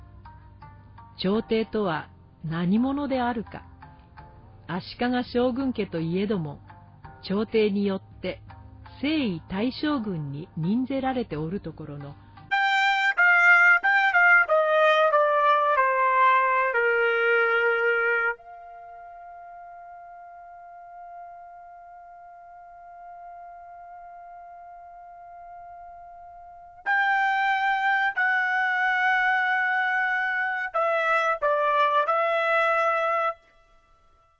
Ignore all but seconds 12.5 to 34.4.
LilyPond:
\new Staff \with { instrumentName = "trumpet" } { \time 4/4 \tempo 4 = 92 g''4 f''4 g''8 f''8 dis''4 | d''4 c''4. ais'4.~ | ais'4 f''2.~ | f''1~ |
f''1~ | f''2 g''2 | fis''1 | e''4 d''4 e''2 | }